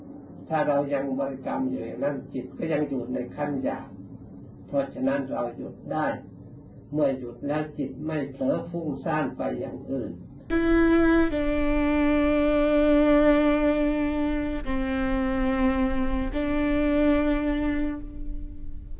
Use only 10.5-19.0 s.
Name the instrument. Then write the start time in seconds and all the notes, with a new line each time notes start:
viola
10.50 E4
11.30 D4
14.64 C4
16.33 D4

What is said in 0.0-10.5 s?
ถ้าเรายังบริกรรมอยู่อย่างนั้นจิตก็ยังอยู่ในขั้นหยาบเพราะฉะนั้นเราหยุดได้เมื่อหยุดแล้วจิตไม่เผลอฟุ้งซ่านไปอย่างอื่น